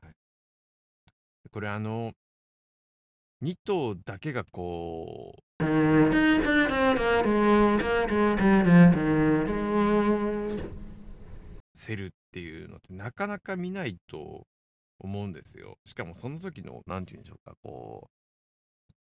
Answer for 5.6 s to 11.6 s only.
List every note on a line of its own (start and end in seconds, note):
5.60 6.12 D#3
6.12 6.39 D#4
6.45 6.69 D4
6.69 6.96 C4
6.96 7.24 A#3
7.24 7.79 G#3
7.80 8.08 A#3
8.09 8.37 G#3
8.39 8.65 G3
8.65 8.92 F3
8.93 9.46 D#3
9.46 10.57 G#3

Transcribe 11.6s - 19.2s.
競るっていうのってなかなか見ないと思うんですよ。しかもその時の、なんて言うんでしょうか、こう、